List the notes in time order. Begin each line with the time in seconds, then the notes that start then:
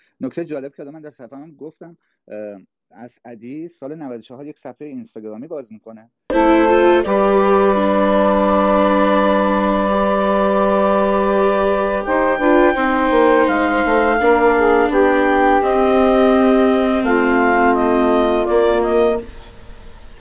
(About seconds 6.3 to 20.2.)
6.30 A3 E4 A4 C5
6.68 F4
7.03 G3 G4 B4 D5
7.75 D4
9.90 G4
12.04 D#4 C5 G5
12.37 D4 F4 B4
12.74 C4 D#4 C5
13.10 A#3
13.47 G#3 F5
13.85 A3
14.19 A#3 D4 A#4
14.56 G#4
14.89 B3 G4 G5
15.61 C4 D#5
17.03 A3 F4 F5
17.74 D#5
18.45 A#3 D5
18.82 D#5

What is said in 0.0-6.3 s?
نکته جالب که من در صفحه گفتم اسعدی سال 94 یک صفحه اینستاگرامی باز می‌کنه.